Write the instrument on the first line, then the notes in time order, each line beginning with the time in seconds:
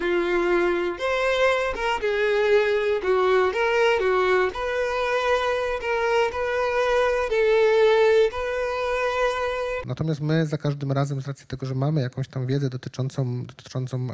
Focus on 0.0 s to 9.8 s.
violin
0.00 F4
0.98 C5
1.75 A#4
2.00 G#4
3.02 F#4
3.53 A#4
3.99 F#4
4.53 B4
5.81 A#4
6.32 B4
7.29 A4
8.31 B4